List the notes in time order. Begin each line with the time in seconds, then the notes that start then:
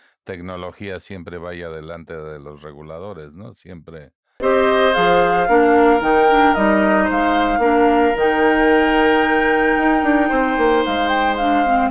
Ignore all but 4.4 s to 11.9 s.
4.40 C4 G4 C5 D#5
4.93 F3 G#4 F5
5.48 A#3 D4 A#4
6.00 D#3 D#4 G5
6.29 D4
6.54 G3 D#4 D#5
7.04 C5 F5
7.11 G#3
7.58 A#3 D4 A#4
8.16 D#3 D#4 G5
9.77 D#4
10.03 D4
10.29 C4 C5
10.57 A#3
10.85 G#3 F5
11.08 G5
11.36 D4 F5
11.66 C4